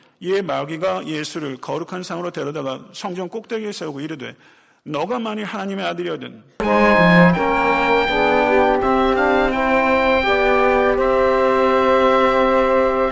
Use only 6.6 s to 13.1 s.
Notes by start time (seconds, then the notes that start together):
6.60 G#3 D#4 C5 G#5
6.97 F3
7.33 A#3 C#4 A#4 G5
8.08 B3 D4 G#4
8.45 G4
8.80 C4 E5
9.16 D4 F5
9.51 E4 C5 G5
10.22 B3 G4 D5
10.96 C4 C5 E5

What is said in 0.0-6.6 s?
이에 마귀가 예수를 거룩한 상으로 데려다가 성전 꼭대기에 세우고 이르되 너가 만일 하나님의 아들이거든